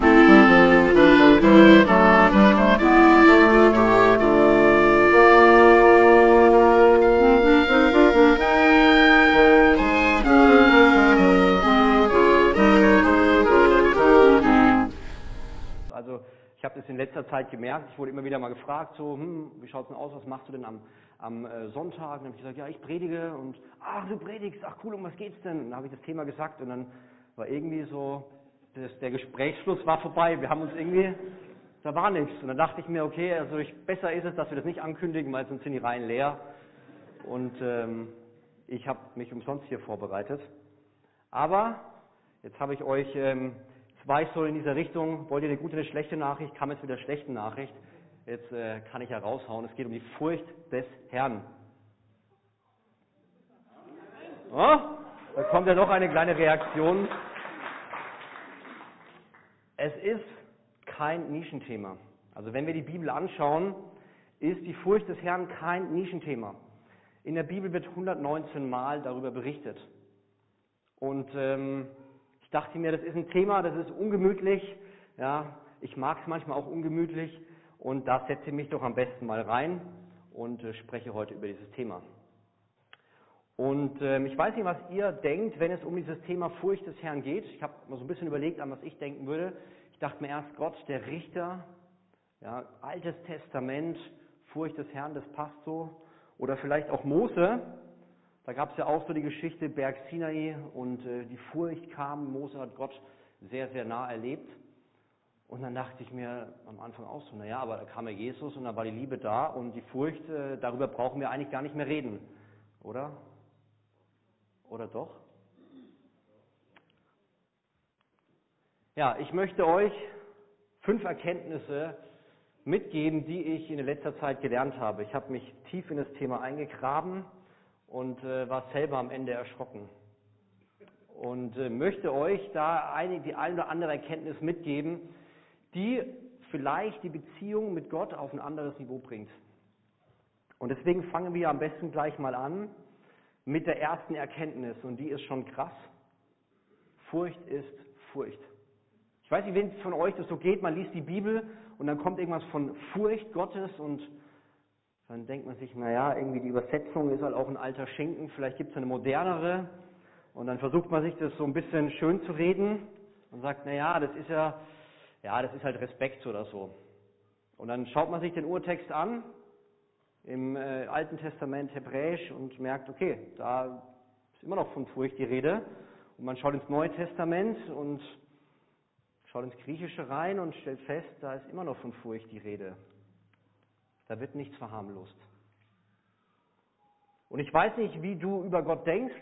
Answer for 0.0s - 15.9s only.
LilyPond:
<<
  \new Staff \with { instrumentName = "oboe" } { \time 4/4 \tempo 4 = 129 a'2 b'4 c''4 | a'4 b'8 c''8 d''2 | cis''4 d''2.~ | d''2 ais'4 f''4~ |
f''2 g''2~ | g''4 gis''4 f''2 | dis''2 cis''4 dis''8 cis''8 | c''4 ais'8 c''16 cis''16 ais'4 gis'4 | }
  \new Staff \with { instrumentName = "viola" } { \time 4/4 e'4 f'2 e'4 | d'2 e'4. f'8 | g'4 f'2.~ | f'1 |
ais'1~ | ais'4 c''4 gis'4 ais'4~ | ais'4 gis'2 ais'4 | gis'2 g'4 dis'4 | }
  \new Staff \with { instrumentName = "clarinet" } { \time 4/4 c'2 d'4 g4 | a4 g8 a8 b4 a4~ | a2. ais4~ | ais2.~ ais8 c'8 |
d'8 dis'8 f'8 d'8 dis'2~ | dis'2 cis'2~ | cis'4 c'4 f'4 dis'4~ | dis'4 f'4 dis'8 cis'8 c'4 | }
  \new Staff \with { instrumentName = "bassoon" } { \time 4/4 a8 g8 f4 e8 d8 e4 | fis4 g4 gis4 a4 | a,4 d2 ais4~ | ais1~ |
ais8 c'8 d'8 ais8 dis'2 | dis4 gis4 cis'8 c'8 ais8 gis8 | fis4 gis4 cis4 g4 | gis4 cis4 dis4 gis,4 | }
>>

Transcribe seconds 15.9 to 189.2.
Also ich habe das in letzter Zeit gemerkt. Ich wurde immer wieder mal gefragt, so, hm, wie schaut's denn aus? Was machst du denn am, am äh, Sonntag? Und dann habe ich gesagt, ja, ich predige. Und ach, du predigst. Ach cool, um was geht's denn? Und dann habe ich das Thema gesagt und dann war irgendwie so, das, der Gesprächsschluss war vorbei. Wir haben uns irgendwie da war nichts. Und dann dachte ich mir, okay, also ich, besser ist es, dass wir das nicht ankündigen, weil sonst sind die Reihen leer. Und ähm, ich habe mich umsonst hier vorbereitet. Aber jetzt habe ich euch ähm, zwei so in dieser Richtung. Wollt ihr eine gute, eine schlechte Nachricht? Kam jetzt mit der schlechten Nachricht. Jetzt äh, kann ich ja raushauen. Es geht um die Furcht des Herrn. Oh, da kommt ja noch eine kleine Reaktion. Es ist kein Nischenthema. Also wenn wir die Bibel anschauen, ist die Furcht des Herrn kein Nischenthema. In der Bibel wird 119 Mal darüber berichtet. Und ähm, ich dachte mir, das ist ein Thema, das ist ungemütlich. Ja, ich mag es manchmal auch ungemütlich. Und da setze ich mich doch am besten mal rein und äh, spreche heute über dieses Thema. Und ähm, ich weiß nicht, was ihr denkt, wenn es um dieses Thema Furcht des Herrn geht. Ich habe mal so ein bisschen überlegt, an was ich denken würde dachte mir erst, Gott, der Richter, ja, Altes Testament, Furcht des Herrn, das passt so. Oder vielleicht auch Mose, da gab es ja auch so die Geschichte Berg Sinai und äh, die Furcht kam, Mose hat Gott sehr, sehr nah erlebt. Und dann dachte ich mir am Anfang auch so, naja, aber da kam ja Jesus und da war die Liebe da und die Furcht, äh, darüber brauchen wir eigentlich gar nicht mehr reden, oder? Oder doch? Ja, ich möchte euch fünf Erkenntnisse mitgeben, die ich in letzter Zeit gelernt habe. Ich habe mich tief in das Thema eingegraben und äh, war selber am Ende erschrocken. Und äh, möchte euch da eine, die eine oder andere Erkenntnis mitgeben, die vielleicht die Beziehung mit Gott auf ein anderes Niveau bringt. Und deswegen fangen wir am besten gleich mal an mit der ersten Erkenntnis. Und die ist schon krass. Furcht ist Furcht. Ich weiß nicht, wenn von euch das so geht, man liest die Bibel und dann kommt irgendwas von Furcht Gottes und dann denkt man sich, naja, irgendwie die Übersetzung ist halt auch ein alter Schinken, vielleicht gibt es eine modernere und dann versucht man sich das so ein bisschen schön zu reden und sagt, naja, das ist ja, ja, das ist halt Respekt oder so. Und dann schaut man sich den Urtext an im äh, Alten Testament Hebräisch und merkt, okay, da ist immer noch von Furcht die Rede. Und man schaut ins Neue Testament und schaut ins Griechische rein und stellt fest, da ist immer noch von Furcht die Rede. Da wird nichts verharmlost. Und ich weiß nicht, wie du über Gott denkst.